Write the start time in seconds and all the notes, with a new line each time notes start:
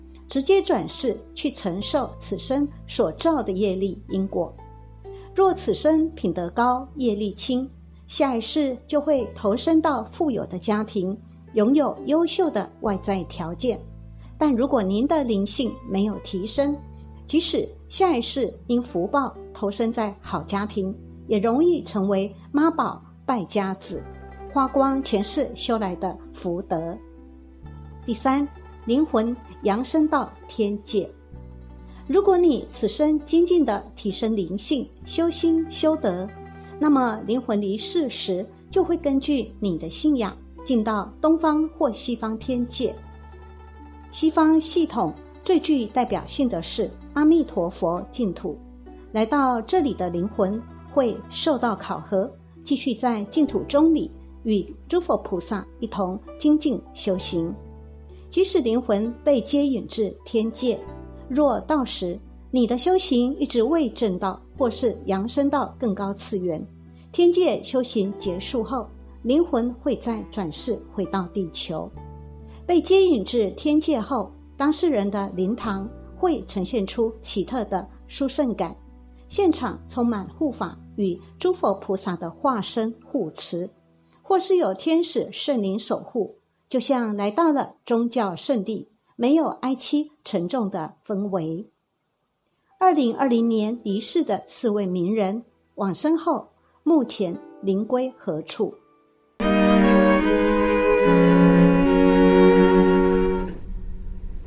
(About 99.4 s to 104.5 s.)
99.40 G3 A#3 D#4 D#5
99.82 C#5
100.20 G#3 B4
101.03 F3 C#4
101.84 F#3 A#4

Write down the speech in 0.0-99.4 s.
直接转世去承受此生所造的业力因果。若此生品德高、业力轻，下一世就会投身到富有的家庭，拥有优秀的外在条件。但如果您的灵性没有提升，即使下一世因福报投身在好家庭，也容易成为妈宝败家子，花光前世修来的福德。第三，灵魂扬升到天界。如果你此生精进的提升灵性、修心修德，那么灵魂离世时就会根据你的信仰进到东方或西方天界。西方系统最具代表性的是阿弥陀佛净土，来到这里的灵魂。会受到考核，继续在净土中里与诸佛菩萨一同精进修行。即使灵魂被接引至天界，若到时你的修行一直未证道，或是扬升到更高次元，天界修行结束后，灵魂会再转世回到地球。被接引至天界后，当事人的灵堂会呈现出奇特的殊胜感，现场充满护法与诸佛菩萨的化身护持，或是有天使圣灵守护。就像来到了宗教圣地，没有哀戚沉重的氛围。二零二零年离世的四位名人往生后，目前灵归何处？